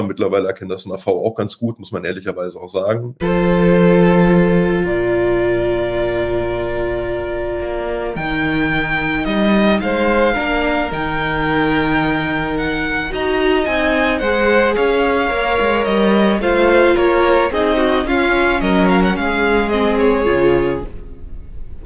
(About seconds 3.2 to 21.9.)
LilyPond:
<<
  \new Staff \with { instrumentName = "violin" } { \time 4/4 \tempo 4 = 109 c''2. d''4~ | d''1~ | d''4 g''2 dis''4 | f''2 g''2~ |
g''4 fis''4 ais''4 gis''4 | fis''4 f''2 dis''4 | f''4 cis''4 dis''4 f''4 | dis''8 f''16 fis''16 f''4 dis''8 cis''4. | }
  \new Staff \with { instrumentName = "violin" } { \time 4/4 a'2. ais'4~ | ais'1~ | ais'1 | c''4 ais'2.~ |
ais'2 dis''2 | c''4 cis''2. | c''4 ais'4 gis'8 fis'8 f'4 | ais'4 gis'2. | }
  \new Staff \with { instrumentName = "viola" } { \time 4/4 f'1~ | f'1~ | f'4 dis'2.~ | dis'4 d'4 dis'2~ |
dis'2 fis'4 dis'4 | gis'2 ais'2 | f'2 dis'4 cis'4~ | cis'2 c'4 f'4 | }
  \new Staff \with { instrumentName = "cello" } { \time 4/4 f2. ais,4~ | ais,1 | ais4 dis2 g4 | gis4 ais4 dis2~ |
dis2 dis'4 c'4 | gis4 cis'4 ais8 gis8 g4 | a4 ais4 c'4 cis'4 | fis4 gis2 cis4 | }
>>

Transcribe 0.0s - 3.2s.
Mittlerweile erkennt das ein AV auch ganz gut, muss man ehrlicherweise auch sagen.